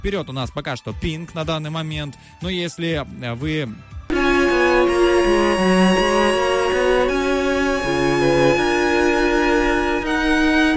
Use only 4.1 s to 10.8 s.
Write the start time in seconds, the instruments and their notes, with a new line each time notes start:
4.10 cello C#4, viola F4, violin C#5 G#5
4.50 cello B3
4.87 cello A#3, violin A#5
5.25 cello G#3
5.57 cello F#3, viola F#4
5.98 cello G#3
6.34 cello A#3
6.72 cello B3
7.08 cello C#4, violin G#5
7.84 cello C#3, viola F4
8.20 violin B4
8.56 cello D4, violin A#4
10.02 cello D#4, viola D#4, violin F#5